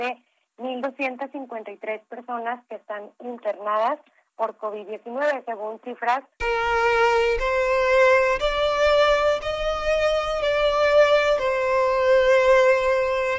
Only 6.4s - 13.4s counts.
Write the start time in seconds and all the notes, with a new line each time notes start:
6.40 A#4
7.39 C5
8.39 D5
9.42 D#5
10.42 D5
11.39 C5